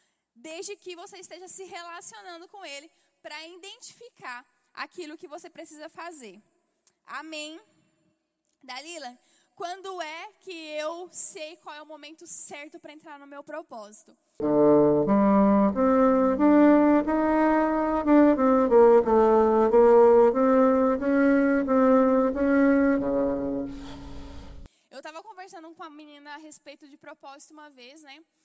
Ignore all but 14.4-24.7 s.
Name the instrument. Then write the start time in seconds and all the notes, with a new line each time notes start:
bassoon
14.40 D3
15.05 G3
15.74 C4
16.37 D4
17.06 D#4
18.05 D4
18.36 C4
18.69 A#3
19.05 A3
19.70 A#3
20.32 C4
20.99 C#4
21.66 C4
22.33 C#4
22.99 C#3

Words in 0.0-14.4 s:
desde que você esteja se relacionando com Ele para identificar aquilo que você precisa fazer. Amém. Dalila, quando é que eu sei qual é o momento certo para entrar no meu propósito?